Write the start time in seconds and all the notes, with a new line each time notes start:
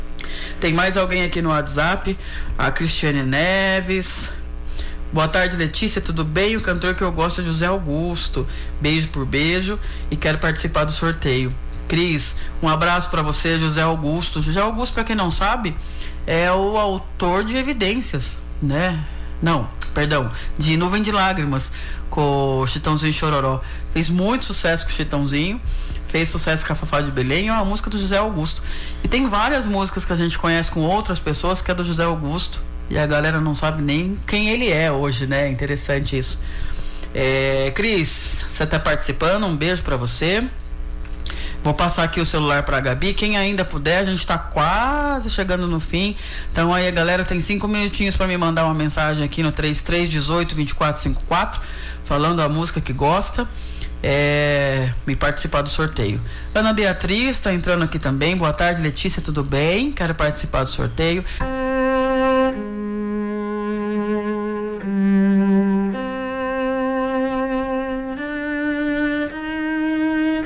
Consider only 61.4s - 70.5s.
61.40 C4
62.53 G#3
64.82 G3
65.93 C4
68.17 D4
69.30 D#4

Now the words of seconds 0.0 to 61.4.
Tem mais alguém aqui no WhatsApp? A Cristiane Neves. Boa tarde, Letícia, tudo bem? O cantor que eu gosto é José Augusto. Beijo por beijo e quero participar do sorteio. Cris, um abraço para você, José Augusto. José Augusto, para quem não sabe, é o autor de Evidências, né? Não, perdão, de Nuvem de Lágrimas, com o Chitãozinho Chororó. Fez muito sucesso com o Chitãozinho, fez sucesso com a Fafá de Belém, é uma música do José Augusto. E tem várias músicas que a gente conhece com outras pessoas que é do José Augusto. E a galera não sabe nem quem ele é hoje, né? Interessante isso. É, Cris, você tá participando? Um beijo para você. Vou passar aqui o celular para a Gabi. Quem ainda puder, a gente está quase chegando no fim. Então aí a galera tem cinco minutinhos para me mandar uma mensagem aqui no 3318 2454, falando a música que gosta. É, me participar do sorteio. Ana Beatriz está entrando aqui também. Boa tarde, Letícia, tudo bem? Quero participar do sorteio.